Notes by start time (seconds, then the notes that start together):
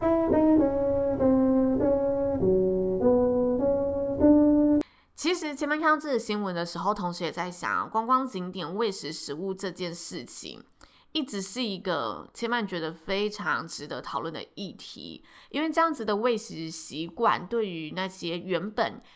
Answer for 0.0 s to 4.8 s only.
0.01 E4
0.32 D#4
0.58 C#4
1.18 C4
1.80 C#4
2.40 F#3
3.00 B3
3.58 C#4
4.20 D4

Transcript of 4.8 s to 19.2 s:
其实前面看到这个新闻的时候，同时也在想，观光景点喂食食物这件事情，一直是一个前面觉得非常值得讨论的议题。因为这样子的喂食习惯，对于那些原本